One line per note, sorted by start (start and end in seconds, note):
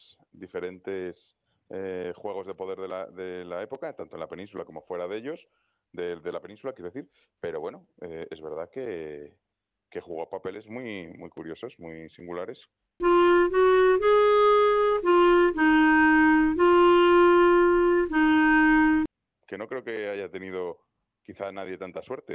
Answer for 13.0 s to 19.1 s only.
13.00 13.50 F4
13.50 13.98 F#4
13.98 15.00 G#4
15.02 15.53 F4
15.54 16.55 D#4
16.55 18.08 F4
18.09 19.06 D#4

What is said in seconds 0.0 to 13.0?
diferentes eh, juegos de poder de la, de la época, tanto en la península como fuera de ellos, de, la península, quiero decir, pero bueno, eh, es verdad que, que jugó papeles muy, muy curiosos, muy singulares,